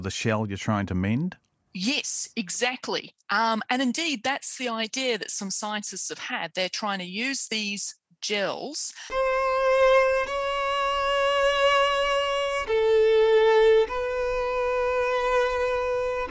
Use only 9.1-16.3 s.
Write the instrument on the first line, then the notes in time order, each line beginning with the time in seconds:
violin
9.10 C5
10.26 C#5
12.67 A4
13.88 B4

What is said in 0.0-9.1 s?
the shell you're trying to mend? Yes, exactly. Um, and indeed, that's the idea that some scientists have had. They're trying to use these gels